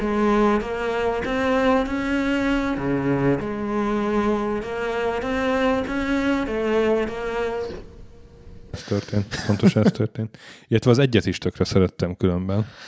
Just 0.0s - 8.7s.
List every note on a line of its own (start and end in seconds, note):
0.00 0.60 G#3
0.60 1.22 A#3
1.25 1.86 C4
1.86 2.77 C#4
2.77 3.39 C#3
3.40 4.62 G#3
4.62 5.22 A#3
5.22 5.83 C4
5.87 6.46 C#4
6.46 7.07 A3
7.07 7.69 A#3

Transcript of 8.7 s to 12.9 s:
ez történt. Pontosan ez történt. Illetve az egyet is tökre szerettem különben.